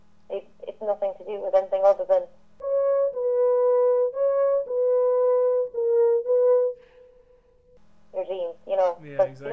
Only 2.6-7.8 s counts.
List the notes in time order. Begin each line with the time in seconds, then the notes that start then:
2.60 C#5
3.12 B4
4.13 C#5
4.66 B4
5.73 A#4
6.25 B4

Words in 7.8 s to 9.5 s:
your genes, you know. Yeah, but, exactly.